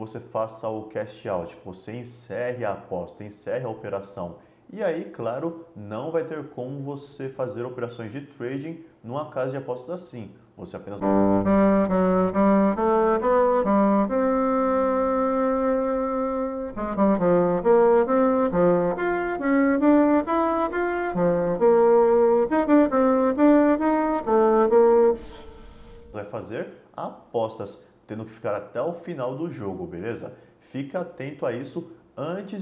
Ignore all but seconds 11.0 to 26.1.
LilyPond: \new Staff \with { instrumentName = "bassoon" } { \time 4/4 \tempo 4 = 136 g,4 g4 fis4 g4 | a4 b4 g4 c'4~ | c'1~ | c'4 gis8 g8 f4 ais4 |
c'4 f4 f'4 cis'4 | d'4 e'4 f'4 f4 | ais2 dis'8 d'8 c'4 | d'4 dis'4 a4 ais4 | }